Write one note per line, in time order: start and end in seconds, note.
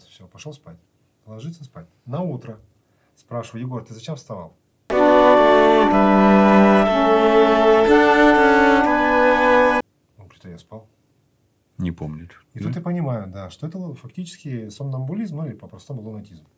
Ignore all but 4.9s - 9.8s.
4.90 5.37 B3
4.90 6.88 D4
4.90 5.90 F#4
4.90 5.90 D5
5.37 5.87 A3
5.90 6.87 G3
5.90 6.84 B4
5.90 7.88 E5
6.84 7.85 A3
6.84 7.85 C#4
6.84 8.81 A4
7.85 9.81 D4
7.85 8.35 D4
7.85 8.85 F#5
8.35 8.84 C#4
8.84 9.81 B3
8.84 9.81 B4
8.84 9.81 G#5